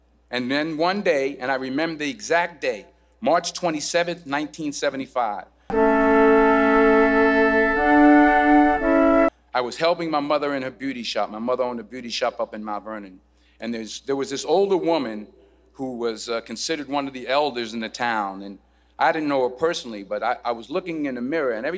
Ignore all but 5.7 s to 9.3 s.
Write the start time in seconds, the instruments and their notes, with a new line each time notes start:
5.70 bassoon A3, clarinet C#4, oboe A4, flute E5
7.75 bassoon D4, clarinet D4, flute F#5
8.79 bassoon C#4, clarinet E4, flute E5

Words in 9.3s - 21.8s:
I was helping my mother in her beauty shop. My mother owned a beauty shop up in Mount Vernon. And there was this older woman who was uh, considered one of the elders in the town. And I didn't know her personally, but I, I, was looking in the mirror, and every